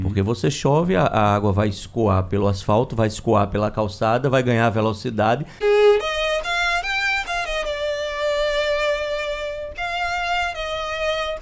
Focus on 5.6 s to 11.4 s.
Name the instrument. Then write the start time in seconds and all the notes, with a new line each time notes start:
violin
5.60 G#4
5.99 D#5
6.44 F5
6.82 G5
7.26 F5
7.45 D#5
7.65 D5
9.77 F5
10.54 D#5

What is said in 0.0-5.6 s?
Porque você chove, a, a água vai escoar pelo asfalto, vai escoar pela calçada, vai ganhar velocidade,